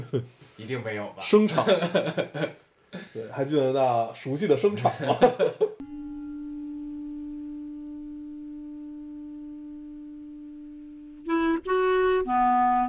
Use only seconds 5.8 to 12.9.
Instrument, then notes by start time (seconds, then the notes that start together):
clarinet
5.80 D4
11.26 E4
11.65 F#4
12.24 B3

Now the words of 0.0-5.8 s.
一定没有吧？声场，对，还记得那熟悉的声场吗？